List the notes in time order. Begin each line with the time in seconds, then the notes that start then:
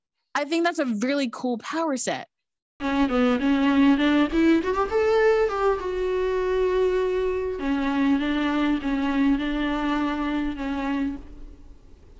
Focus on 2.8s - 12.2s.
2.80 C#4
3.09 B3
3.39 C#4
3.97 D4
4.32 E4
4.63 F#4
4.74 G4
4.90 A4
5.49 G4
5.79 F#4
7.59 C#4
8.19 D4
8.81 C#4
9.38 D4
10.56 C#4